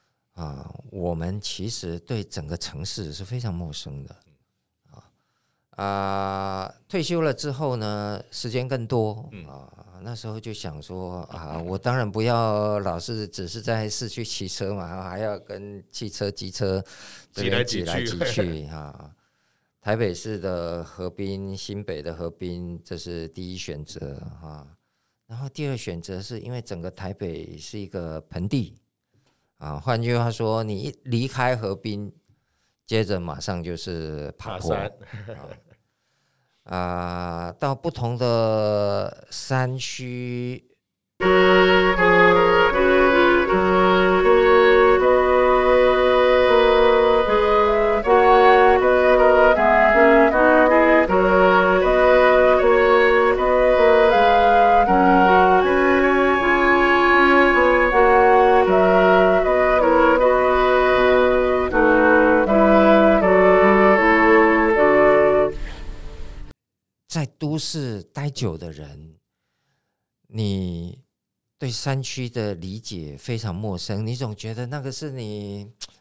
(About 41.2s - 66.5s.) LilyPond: <<
  \new Staff \with { instrumentName = "flute" } { \time 4/4 \tempo 4 = 79 cis''1~ | cis''4 dis''2.~ | dis''8 e''8 fis''4 dis''4 e''4 | dis''4 cis''4 dis''4 cis''4 |
dis''4 f''4 fis''4 gis''4~ | gis''2 fis''4 e''4 | dis''8 cis''8 dis''2 b'4 | e''4 d''4 cis''4 d''4 | }
  \new Staff \with { instrumentName = "oboe" } { \time 4/4 ais'4 gis'8 ais'8 b'4 ais'4 | cis''4 b'2.~ | b'4 cis''4 b'8 ais'8 gis'4 | fis'8 gis'8 ais'4 b'4 cis''4 |
b'2 ais'4 b'8 cis''8~ | cis''2. ais'4 | b'8 ais'8 b'2 fis'4 | b'4 a'2. | }
  \new Staff \with { instrumentName = "clarinet" } { \time 4/4 fis'4 gis'4 fis'8 f'8 fis'4~ | fis'1 | gis'4 fis'2 b8 cis'8 | dis'8 e'8 fis'2.~ |
fis'4 gis'4 cis'8 fis'4. | f'2 fis'2~ | fis'8 e'8 fis'2 dis'4 | e'4 fis'4 e'4 fis'4 | }
  \new Staff \with { instrumentName = "bassoon" } { \time 4/4 fis4 f4 cis4 fis4 | ais4 b2 ais4 | gis4 ais4 b4 gis8 ais8 | b4 fis4 b4 ais4 |
b8 ais8 gis4 fis4 cis'4 | cis4 cis'8 b8 ais4 fis4 | b2 b,4 a4 | g4 fis8 g8 a4 d4 | }
>>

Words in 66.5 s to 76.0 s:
在都市待久的人，你对山区的理解非常陌生，你总觉得那个是你